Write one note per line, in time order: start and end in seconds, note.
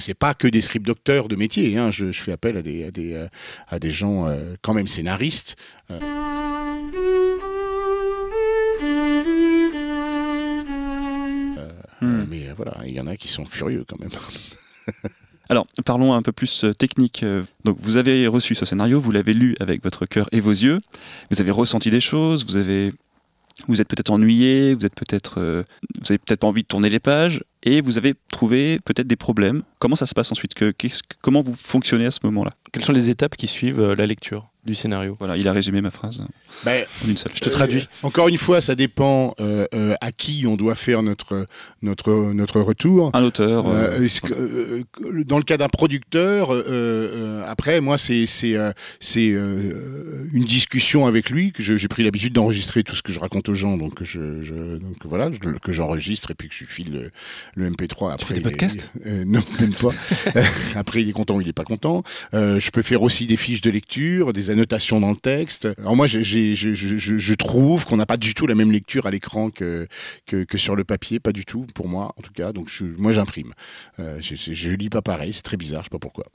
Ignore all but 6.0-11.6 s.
6.00 6.92 D4
6.92 7.39 F#4
7.40 8.31 G4
8.31 8.77 A4
8.80 9.24 D4
9.24 9.71 E4
9.72 10.65 D4
10.65 11.56 C#4